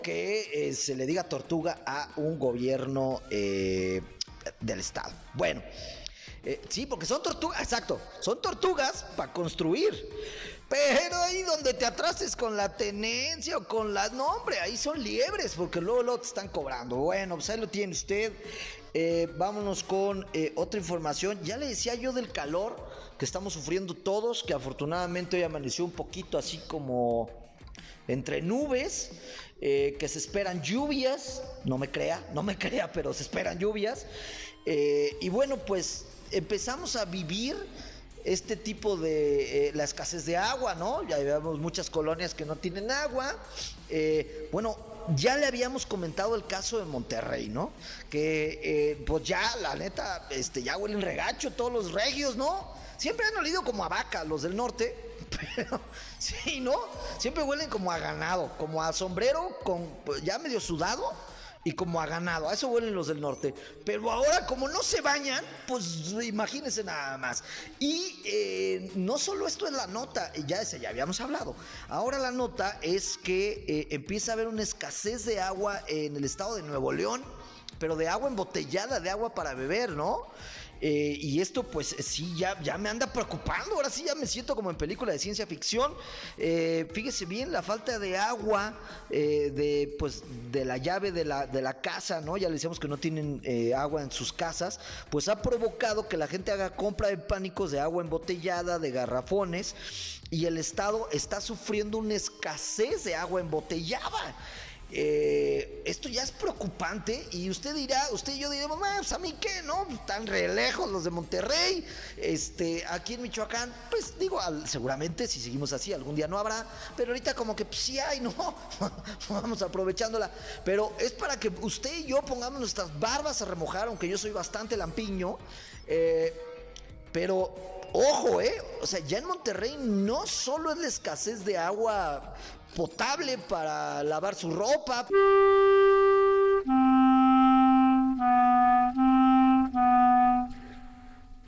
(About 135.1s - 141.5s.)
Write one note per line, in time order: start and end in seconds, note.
135.10 136.62 G4
136.65 138.16 C4
138.16 138.92 B3
138.92 139.68 C4
139.71 140.47 B3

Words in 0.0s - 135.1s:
que eh, se le diga tortuga a un gobierno eh, del Estado. Bueno, eh, sí, porque son tortugas, exacto, son tortugas para construir. Pero ahí donde te atrases con la tenencia o con la... No, hombre, ahí son liebres porque luego, lo te están cobrando. Bueno, pues ahí lo tiene usted. vámonos con otra información. Ya le decía yo del calor que estamos sufriendo todos, que afortunadamente hoy amaneció un poquito así como entre nubes, eh, que se esperan lluvias, no me crea, no me crea, pero se esperan lluvias. Eh, y bueno, pues empezamos a vivir este tipo de eh, la escasez de agua, ¿no? Ya vemos muchas colonias que no tienen agua. bueno, ya le habíamos comentado el caso de Monterrey, ¿no? Que pues ya, la neta, este, ya huelen regacho todos los regios, ¿no? Siempre han olido como a vaca los del norte, pero sí, ¿no? Siempre huelen como a ganado, como a sombrero con pues, ya medio sudado y como a ganado. A eso huelen los del norte. Pero ahora, como no se bañan, pues imagínense nada más. Y eh, no solo esto es la nota, ya, ya habíamos hablado. Ahora la nota es que eh, empieza a haber una escasez de agua en el estado de Nuevo León, pero de agua embotellada, de agua para beber, ¿no? Eh, y esto pues sí, ya, ya me anda preocupando, ahora sí ya me siento como en película de ciencia ficción. Eh, fíjese bien, la falta de agua eh, de, pues, de la llave de la, de la casa, ¿no? Ya le decíamos que no tienen agua en sus casas, pues ha provocado que la gente haga compra de pánicos de agua embotellada, de garrafones, y el Estado está sufriendo una escasez de agua embotellada. Eh, esto ya es preocupante y usted dirá, usted y yo diremos, pues a mí qué, ¿no? Están re lejos los de Monterrey, este, aquí en Michoacán, pues digo, seguramente si seguimos así algún día no habrá, pero ahorita como que pues, sí hay, ¿no? Vamos aprovechándola, pero es para que usted y yo pongamos nuestras barbas a remojar, aunque yo soy bastante lampiño, eh, pero ojo, ¿eh? O sea, ya en Monterrey no solo es la escasez de agua potable para lavar su ropa,